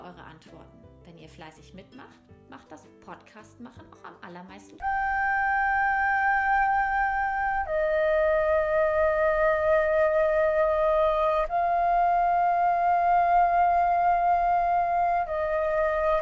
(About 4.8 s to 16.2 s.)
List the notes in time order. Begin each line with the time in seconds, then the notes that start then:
4.80 G5
7.66 D#5
11.48 F5
15.26 D#5